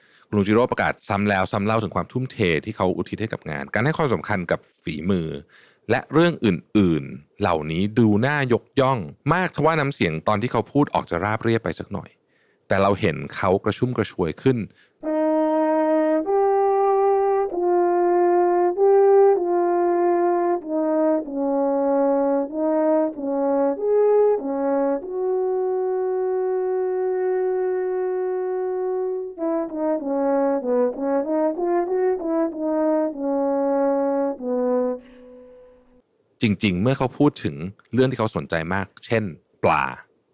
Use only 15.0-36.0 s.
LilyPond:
\new Staff \with { instrumentName = "horn" } { \time 4/4 \tempo 4 = 96 dis'2 g'2 | f'2 g'4 f'4~ | f'4 dis'4 cis'2 | dis'4 cis'4 gis'4 cis'4 |
fis'1~ | fis'2. e'8 dis'8 | cis'4 b8 cis'8 dis'8 f'8 fis'8 e'8 | dis'4 cis'2 b4 | }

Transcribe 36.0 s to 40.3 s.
จริง ๆ เมื่อเขาพูดถึงเรื่องที่เขาสนใจมาก เช่นปลา